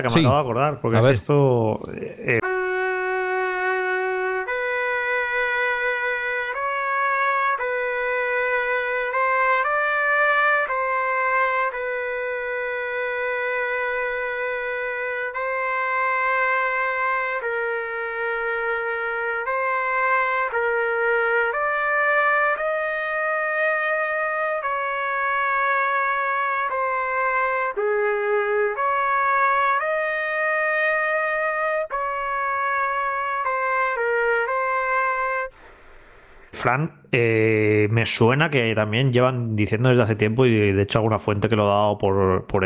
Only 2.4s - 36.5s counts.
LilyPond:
\new Staff \with { instrumentName = "trumpet" } { \time 4/4 \tempo 4 = 58 fis'2 b'2 | cis''4 b'4. c''8 d''4 | c''4 b'2.~ | b'8 c''2 ais'4.~ |
ais'8 c''4 ais'4 d''4 dis''8~ | dis''4. cis''2 c''8~ | c''8 gis'4 cis''4 dis''4.~ | dis''8 cis''4. c''8 ais'8 c''4 | }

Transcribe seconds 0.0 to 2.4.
que me acabo de acordar, porque esto, eh,